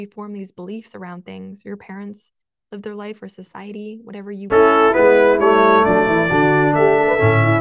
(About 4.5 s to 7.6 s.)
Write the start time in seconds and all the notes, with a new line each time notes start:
4.50 A3 C#4 E4 A4
4.93 G#3 B3 B4
5.39 G3 A3 C#5
5.84 F#3 D4 D5
6.06 E3 E4
6.29 D3 D4 F#4
6.74 A3 G4 E5
6.97 A4
7.07 B4
7.16 A2 C#4 A4
7.43 E4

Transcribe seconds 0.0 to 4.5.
form these beliefs around things. Your parents lived their life or society, whatever you